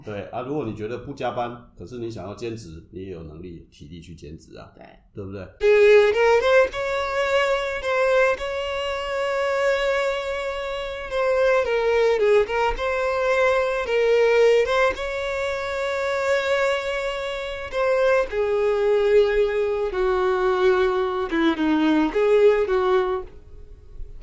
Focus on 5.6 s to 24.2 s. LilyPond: \new Staff \with { instrumentName = "violin" } { \time 4/4 \tempo 4 = 109 gis'4 ais'8 c''8 cis''2 | c''4 cis''2.~ | cis''2 c''4 ais'4 | gis'8 ais'8 c''2 ais'4~ |
ais'8 c''8 cis''2.~ | cis''2 c''4 gis'4~ | gis'2 fis'2~ | fis'8 e'8 dis'4 gis'4 fis'4 | }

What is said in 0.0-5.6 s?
对啊，如果你觉得不加班，可是你想要兼职，你也有能力体力去兼职啊，对，对不对？